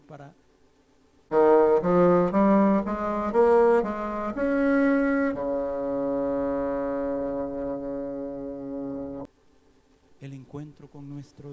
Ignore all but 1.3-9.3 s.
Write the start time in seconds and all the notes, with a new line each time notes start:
1.30 D#3
1.82 F3
2.31 G3
2.85 G#3
3.32 A#3
3.82 G#3
4.35 C#4
5.33 C#3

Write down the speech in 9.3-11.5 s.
el encuentro con nuestro